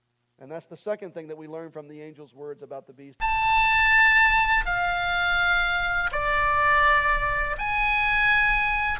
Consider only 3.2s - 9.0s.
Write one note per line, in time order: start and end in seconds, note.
3.20 4.65 A5
4.65 6.10 F5
6.11 7.56 D5
7.58 8.99 G#5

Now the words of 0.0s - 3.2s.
And that's the second thing that we learn from the angel's words about the beast